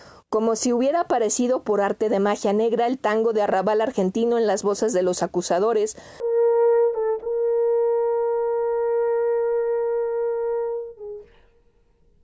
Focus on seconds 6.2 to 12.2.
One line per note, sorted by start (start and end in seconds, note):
6.20 6.94 A#4
6.94 7.19 A4
7.22 10.97 A#4
10.97 11.22 G#4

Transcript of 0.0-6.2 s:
como si hubiera aparecido por arte de magia negra el tango de arrabal argentino en las voces de los acusadores,